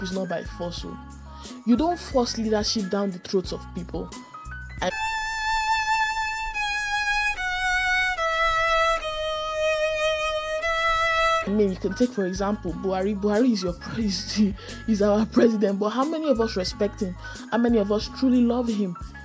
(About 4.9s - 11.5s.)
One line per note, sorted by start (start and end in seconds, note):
4.90 6.53 A5
6.53 7.35 G#5
7.37 8.17 F#5
8.17 8.99 E5
9.01 10.61 D#5
10.61 11.43 E5